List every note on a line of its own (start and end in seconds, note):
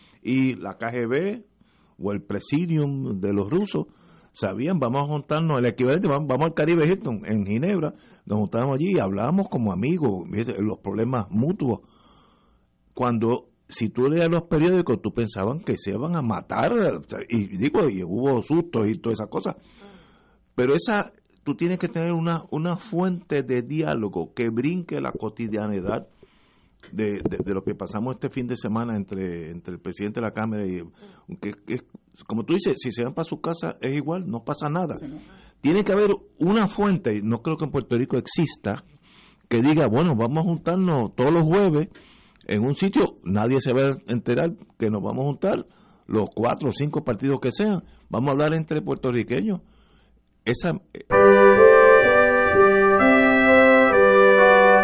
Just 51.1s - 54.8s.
51.10 51.55 G3
51.10 54.37 G4
51.10 51.57 B4
51.10 52.98 D5
51.55 52.02 A3
51.55 52.01 C5
52.01 52.50 B3
52.01 53.41 D5
52.53 52.99 G3
52.98 53.91 C4
52.98 53.92 E5
53.46 53.89 C5
53.89 54.83 G3
53.89 54.83 B4
53.89 54.83 D5
54.37 54.83 F#4